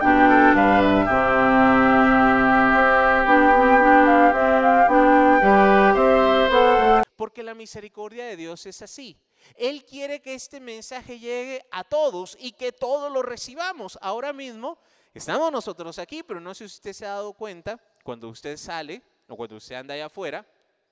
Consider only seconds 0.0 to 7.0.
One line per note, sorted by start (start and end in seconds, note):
0.00 0.53 B2
0.00 1.08 D4
0.00 0.28 G4
0.00 0.54 G5
0.28 0.56 A4
0.53 1.07 G2
0.53 1.05 B4
0.53 0.81 F5
0.81 3.24 E5
1.05 2.71 C3
1.05 3.24 C4
1.05 5.37 G4
2.73 3.25 C4
3.25 4.32 B3
3.25 3.52 D4
3.25 4.05 G5
3.55 3.80 C4
3.80 4.32 D4
4.05 4.32 F5
4.32 4.86 C4
4.32 4.60 E5
4.61 4.88 F5
4.87 5.41 B3
4.87 5.41 D4
4.87 5.95 G5
5.41 5.94 G3
5.41 6.49 G4
5.41 5.94 B4
5.94 6.49 C4
5.94 7.02 C5
5.94 6.49 E5
6.49 6.76 B3
6.49 7.03 A4
6.49 7.03 F#5
6.78 7.03 A3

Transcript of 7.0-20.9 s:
Porque la misericordia de Dios es así. Él quiere que este mensaje llegue a todos y que todos lo recibamos. Ahora mismo estamos nosotros aquí, pero no sé si usted se ha dado cuenta cuando usted sale o cuando usted anda allá afuera,